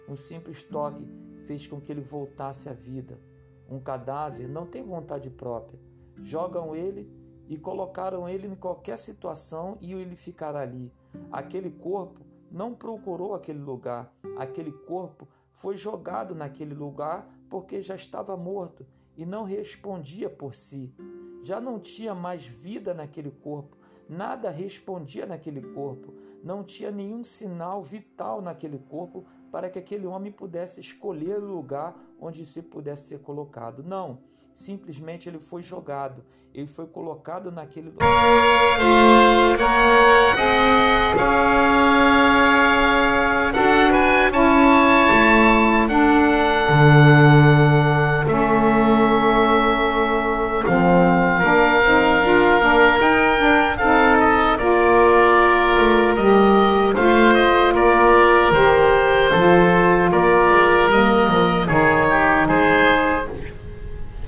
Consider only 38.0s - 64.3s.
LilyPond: <<
  \new Staff \with { instrumentName = "oboe" } { \time 4/4 \tempo 4 = 76 f''2 fis''2 | f''2. fis''8 gis''8 | a''2 fis''2~ | fis''4 e''2. |
f''2. g''4 | f''8 dis''8 d''2 dis''4 | f''8 dis''8 d''4 c''2 | d''4 dis''4 cis''4 c''4 | }
  \new Staff \with { instrumentName = "oboe" } { \time 4/4 cis''4 c''4 cis''4 dis''4 | cis''2. a'8 b'8 | cis''2 a'2~ | a'1~ |
a'4 ais'2. | a'4 ais'2. | c''4 ais'2 a'4 | ais'2 gis'8 g'8 gis'4 | }
  \new Staff \with { instrumentName = "saxophone" } { \time 4/4 ais'4 f'4 ais'4 gis'4~ | gis'2. fis'4 | e'2 d'2~ | d'4 cis'2. |
c'4 d'8 dis'8 f'8 d'8 dis'8 d'8 | dis'4 f'2 g'4 | f'2 g'4 f'4~ | f'4 ais4 dis'2 | }
  \new Staff \with { instrumentName = "double bass" } { \time 4/4 ais4 a4 ais4 c'4 | cis'2. d'4 | cis'4 a4 d'4 d4~ | d4 a2. |
f4 ais8 c'8 d'8 ais8 dis'8 d'8 | c'4 ais4. a8 g4 | a4 ais4 dis4 f4 | ais8 gis8 g8 f8 dis4 gis4 | }
>>